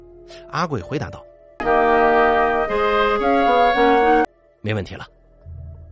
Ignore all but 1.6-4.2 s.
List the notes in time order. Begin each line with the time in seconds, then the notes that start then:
1.60 D#3 A#3 G4 D#5
2.67 G#3 G#4 C5
3.19 C#4 C#5 F5
3.45 B3
3.73 A#3 C#4 F#5
4.01 D#4